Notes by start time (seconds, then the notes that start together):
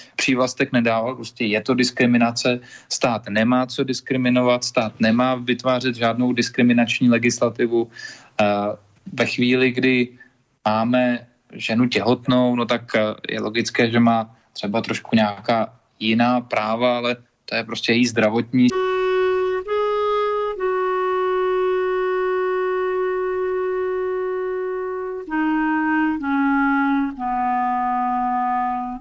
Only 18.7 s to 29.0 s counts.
18.70 F#4
19.65 G#4
20.56 F#4
25.27 D#4
26.18 C#4
27.16 B3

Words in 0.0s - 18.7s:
přívlastek nedával. Prostě je to diskriminace. Stát nemá co diskriminovat, stát nemá vytvářet žádnou diskriminační legislativu. Ve chvíli, kdy máme ženu těhotnou, no tak je logické, že má třeba trošku nějaká jiná práva, ale to je prostě její zdravotní